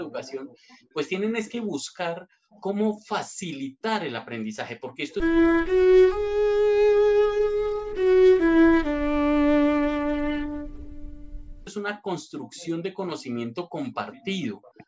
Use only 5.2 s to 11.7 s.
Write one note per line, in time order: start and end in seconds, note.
5.20 5.65 E4
5.67 6.11 F#4
6.11 7.93 G#4
7.96 8.39 F#4
8.39 8.84 E4
8.84 10.65 D4